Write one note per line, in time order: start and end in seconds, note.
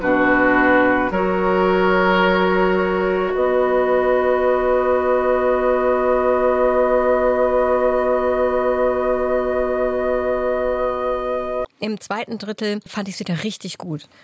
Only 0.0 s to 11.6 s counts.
0.00 1.10 B2
0.00 1.11 D4
0.00 1.11 F#4
0.00 1.11 B4
1.10 3.33 F#3
1.10 11.65 F#4
1.10 3.33 A#4
1.10 3.34 C#5
3.33 11.65 B3
3.33 11.65 B4
3.33 11.65 D#5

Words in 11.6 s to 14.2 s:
im zweiten Drittel fand ich es wieder richtig gut.